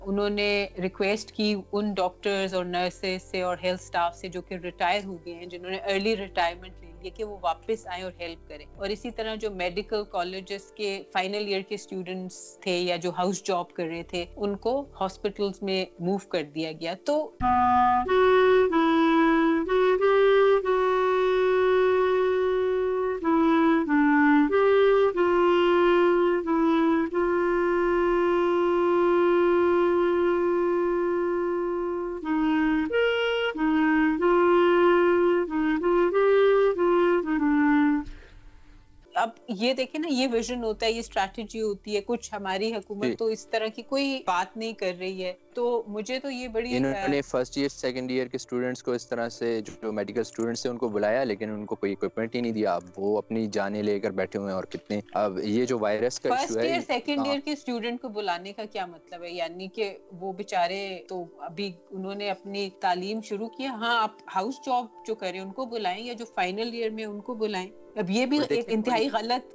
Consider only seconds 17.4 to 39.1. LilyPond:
\new Staff \with { instrumentName = "clarinet" } { \time 4/4 \tempo 4 = 93 b4 fis'4 e'4. fis'8 | g'4 fis'2.~ | fis'4 e'4 d'4 g'4 | f'2 e'4 f'4~ |
f'1~ | f'2. dis'4 | ais'4 dis'4 f'2 | dis'8 f'8 g'4 f'8. dis'16 d'4 | }